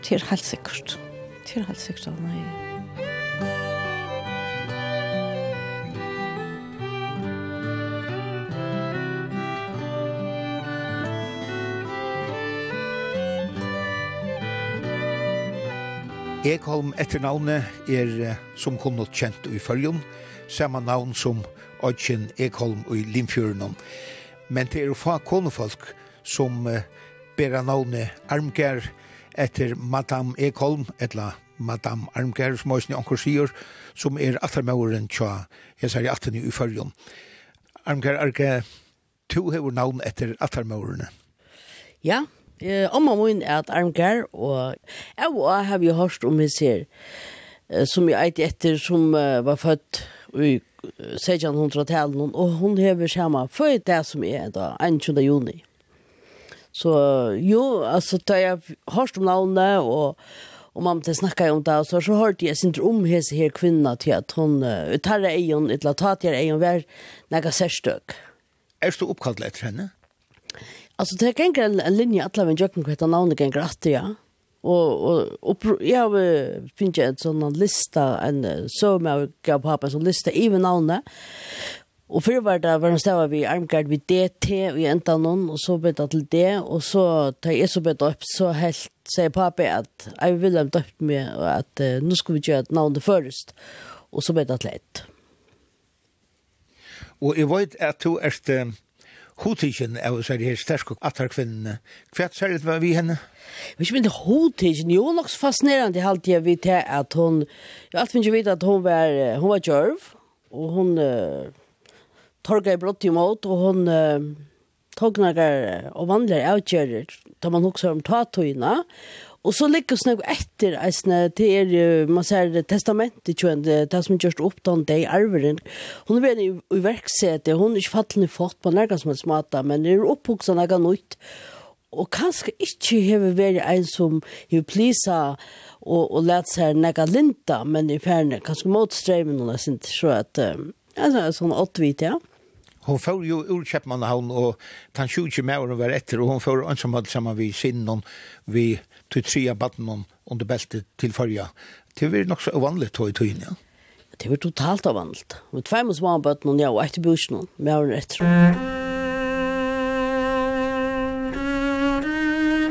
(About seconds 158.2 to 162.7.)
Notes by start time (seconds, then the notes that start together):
158.20 F3
158.53 C4
161.34 C#4
162.02 D#4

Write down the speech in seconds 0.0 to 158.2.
Til helt sikkert, er, han er, han han er, Ekholm etternavnet er som kunnot kjent i følgen, samme navn som Odkjen Ekholm i Limfjøren. Men det er få konefolk som uh, bærer navnet Armgær etter Madame Ekholm, etla Madame Armgær, som også anker sier, som er attermauren tja, jeg sier atten i følgen. Armgær, Arge, to hever navn etter attermaurene. Ja, Eh, omma min er at armgar, og jeg og har jo hørt om hans her, som jeg eit etter, som var født i 1600-tallet, og hun hever samme før det som er da, 21. juni. Så jo, altså, da jeg hørt om navnet, og og mamma til snakka om det, så så hørte jeg sin om hese her kvinna til at hun uh, tar eion, et la tater eion, vær nega særstøk. Er du oppkallet etter henne? Alltså det gänger en, en linje att lämna jöken kvitt han navnet gänger att ja. Och, och, och jag finns en sån lista, en så med jag gav på en sån lista i min navnet. Og før var det var stavet vi armgard vi DT og i enda noen, og så ble det til det, og så tar jeg så ble det opp, så helt sier pappa at jeg vil ha døpt meg, og at uh, nå skal vi gjøre et navn det først, og så ble det til et. Og jeg vet at du er hotigen av så det här starka attarkvinnene. Kvärt så det var vi henne. Vi ska inte hotigen, jo nog fascinerande halt jag vet att hon jag allt vill veta att hon var hon var jerv och hon uh, torkade i brott emot och hon uh, tog några och vandrar avgörer tar man också om tatuina Og så ligger det noe etter, eisne, til er, man ser testamentet, kjøen, det som gjørs opp den dag arveren. Hun er veldig i verksete, hun er ikke fattelig fått på nærkast som helst mata, men det er opphugsa noe nytt. Og kanskje ikke har vært en som har plisa og, og let seg noe linta, men i ferne, kanskje motstreimen hun jeg synes så at, altså, sånn åttvit, ja. Hon får ju ur Kjepmanhavn og tan 20 med var etter og hon får ansamhall saman vi sinnen vi til tre av batten under beltet til förja. Det är nok så uvanlig tog i tøyen, ja. Det var totalt avvandlet. Med tvei små bøtten ja, og etter bøtten, med åren etter,